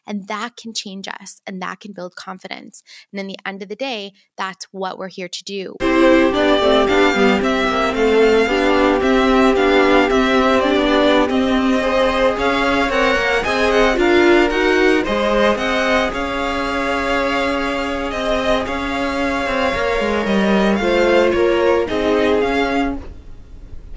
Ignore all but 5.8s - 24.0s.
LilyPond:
<<
  \new Staff \with { instrumentName = "violin" } { \time 4/4 \tempo 4 = 112 c''4 d''4 f''4 e''4 | f''2 e''4 f''4 | e''4 d''4~ d''16 dis''4.~ dis''16~ | dis''16 f''4 fis''4 gis''8 fis''8 f''8.~ |
f''16 fis''4 dis''4 fis''4 f''8.~ | f''2. dis''4 | f''2. dis''4 | f''4 cis''4 dis''4 f''4 | }
  \new Staff \with { instrumentName = "violin" } { \time 4/4 g'1 | a'4 g'2.~ | g'2.~ g'16 c''8.~ | c''16 cis''2 dis''4 ais'8.~ |
ais'4~ ais'16 c''4 dis''4 cis''8.~ | cis''2. dis''4 | cis''1 | c''4 ais'4 gis'2 | }
  \new Staff \with { instrumentName = "viola" } { \time 4/4 e'4 d'8 c'8 d'8 b8 c'4~ | c'4 d'4 c'4 d'4 | c'4 d'4~ d'16 c'4 gis'8.~ | gis'4~ gis'16 ais'4 gis'4 f'8.~ |
f'16 fis'4 gis'2~ gis'8.~ | gis'1~ | gis'2 ais'2 | f'2 dis'4 cis'4 | }
  \new Staff \with { instrumentName = "cello" } { \time 4/4 c'4 b8 a8 b8 g8 c'8 ais8 | a4 b4 c'4 b4 | c'4~ c'16 b4 c'4.~ c'16~ | c'16 cis'4 c'8 ais8 c'4 d'8.~ |
d'16 dis'4 gis4 c'4 cis'8.~ | cis'2. c'4 | cis'4. c'8 ais8 gis8 g4 | a4 ais4 c'4 cis'4 | }
>>